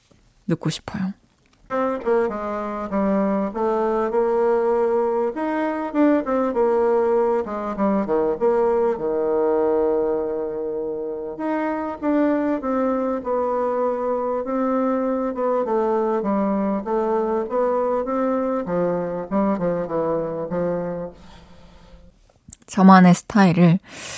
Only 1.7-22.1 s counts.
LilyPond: \new Staff \with { instrumentName = "bassoon" } { \time 4/4 \tempo 4 = 99 c'8 ais8 gis4 g4 a4 | ais2 dis'4 d'8 c'8 | ais4. gis8 g8 dis8 ais4 | dis1 |
dis'4 d'4 c'4 b4~ | b4 c'4. b8 a4 | g4 a4 b4 c'4 | f4 g8 f8 e4 f4 | }